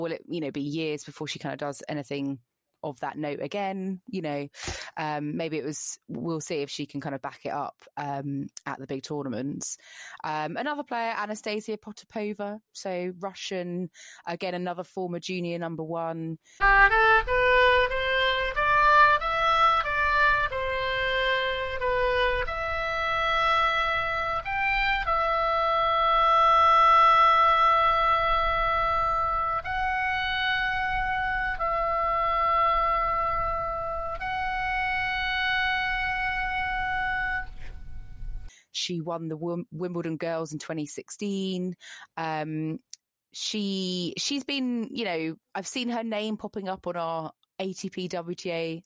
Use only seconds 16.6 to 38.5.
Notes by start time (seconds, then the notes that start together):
16.60 G4
16.89 A4
17.27 B4
17.89 C5
18.55 D5
19.20 E5
19.84 D5
20.50 C5
21.80 B4
22.46 E5
24.44 G5
25.05 E5
29.63 F#5
31.59 E5
34.19 F#5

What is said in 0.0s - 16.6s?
Will it, you know, be years before she kind of does anything of that note again? You know, um, maybe it was. We'll see if she can kind of back it up um, at the big tournaments. Um, another player, Anastasia Potapova, so Russian, again another former junior number one.